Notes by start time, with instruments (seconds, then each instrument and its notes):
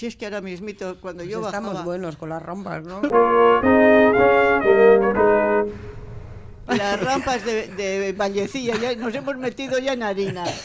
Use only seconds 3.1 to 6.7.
3.10 tuba A#3, trombone F4, horn A#4, trumpet C#5
3.61 tuba C4, trombone D#4, horn G#4, trumpet D#5
4.12 tuba C#4, trombone C#4, trumpet F5
4.60 tuba G3, trombone A#3, horn A#4, trumpet D#5
5.01 trumpet C#5
5.15 tuba G#3, trombone D#4, horn G#4, trumpet B4